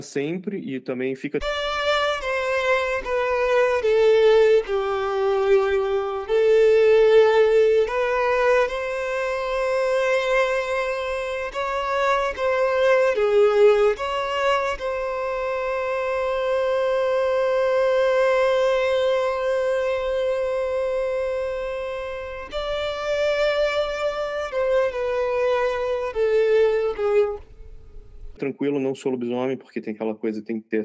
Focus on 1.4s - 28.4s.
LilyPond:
\new Staff \with { instrumentName = "violin" } { \time 4/4 \tempo 4 = 74 d''4 c''4 b'4 a'4 | g'2 a'2 | b'4 c''2.~ | c''8 cis''4 c''4 gis'4 cis''8~ |
cis''8 c''2.~ c''8~ | c''1~ | c''2 d''2~ | d''8 c''8 b'4. a'4 gis'8 | }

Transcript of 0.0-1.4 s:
sempre, e também fica